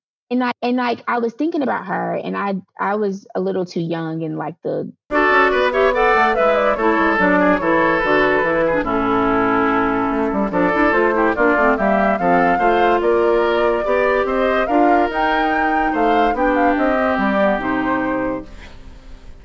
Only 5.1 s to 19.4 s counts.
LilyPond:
<<
  \new Staff \with { instrumentName = "flute" } { \time 4/4 \tempo 4 = 144 d''4. e''8 fis''4 e''8 d''8 | cis''4 d''4 cis''4 b'4~ | b'4 a'2.~ | a'4 d''4 c''4 d''4 |
e''4 f''2 d''4~ | d''2 dis''4 f''4 | g''2 f''4 g''8 f''8 | dis''4 d''4 c''2 | }
  \new Staff \with { instrumentName = "oboe" } { \time 4/4 a'4 b'8 cis''8 d''4 e'4 | a'4. gis'8 a'2~ | a'8 gis'8 e'2.~ | e'4 a'4. g'8 f'4 |
g'4 a'4 c''4 ais'4~ | ais'4 d''4 c''4 ais'4~ | ais'2 c''4 g'4~ | g'1 | }
  \new Staff \with { instrumentName = "clarinet" } { \time 4/4 fis'4. g'8 a'4 b'4 | e'4 d'4 e'4 fis'4 | e'8. d'16 cis'2.~ | cis'4 d'8 e'8 f'8 e'8 d'8 c'8 |
ais4 c'4 f'2~ | f'4 g'2 f'4 | dis'2. d'4~ | d'8 c'4 b8 dis'2 | }
  \new Staff \with { instrumentName = "bassoon" } { \time 4/4 d'8 cis'8 b4. a8 gis4 | a8 gis8 fis4 e4 d4 | e4 a,2. | a8 g8 f8 d'8 a4 ais8 a8 |
g4 f4 a4 ais4~ | ais4 b4 c'4 d'4 | dis'2 a4 b4 | c'4 g4 c2 | }
>>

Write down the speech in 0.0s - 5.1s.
And I and like I was thinking about her and I I was a little too young in like the